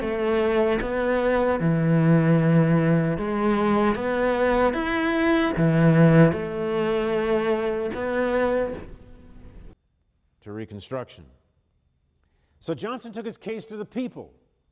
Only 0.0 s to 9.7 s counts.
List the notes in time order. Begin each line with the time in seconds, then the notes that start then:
0.00 A3
0.81 B3
1.60 E3
3.17 G#3
3.95 B3
4.73 E4
5.57 E3
6.32 A3
7.94 B3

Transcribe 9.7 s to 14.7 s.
to Reconstruction. So Johnson took his case to the people.